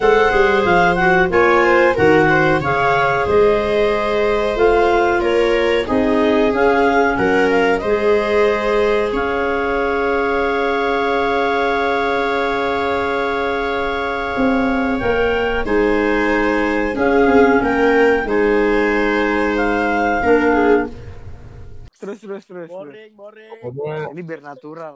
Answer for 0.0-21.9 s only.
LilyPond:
<<
  \new Staff \with { instrumentName = "clarinet" } { \time 4/4 \tempo 4 = 92 fis''4 f''8 fis''8 gis''4 fis''4 | f''4 dis''2 f''4 | cis''4 dis''4 f''4 fis''8 f''8 | dis''2 f''2~ |
f''1~ | f''2. g''4 | gis''2 f''4 g''4 | gis''2 f''2 | }
  \new Staff \with { instrumentName = "viola" } { \time 4/4 c''2 cis''8 c''8 ais'8 c''8 | cis''4 c''2. | ais'4 gis'2 ais'4 | c''2 cis''2~ |
cis''1~ | cis''1 | c''2 gis'4 ais'4 | c''2. ais'8 gis'8 | }
  \new Staff \with { instrumentName = "clarinet" } { \time 4/4 a'8 gis'4 fis'8 f'4 fis'4 | gis'2. f'4~ | f'4 dis'4 cis'2 | gis'1~ |
gis'1~ | gis'2. ais'4 | dis'2 cis'2 | dis'2. d'4 | }
  \new Staff \with { instrumentName = "tuba" } { \time 4/4 gis8 g8 f4 ais4 dis4 | cis4 gis2 a4 | ais4 c'4 cis'4 fis4 | gis2 cis'2~ |
cis'1~ | cis'2 c'4 ais4 | gis2 cis'8 c'8 ais4 | gis2. ais4 | }
>>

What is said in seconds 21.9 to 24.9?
Terus terus terus. terus. Boring, boring. pokoknya Ini biar natural.